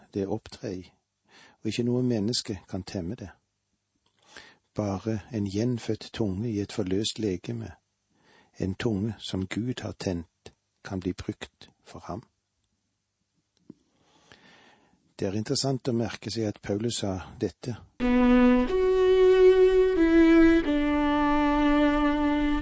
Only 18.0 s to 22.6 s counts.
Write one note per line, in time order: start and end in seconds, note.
18.00 18.66 B3
18.68 19.96 F#4
19.96 20.62 E4
20.65 22.62 D4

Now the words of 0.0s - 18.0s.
det opptre i, og ikke noe menneske kan temme det. Bare en gjenfødt tunge i et forløst legeme, en tunge som Gud har tent, kan bli brukt for ham. Det er interessant å merke seg at Paulus sa dette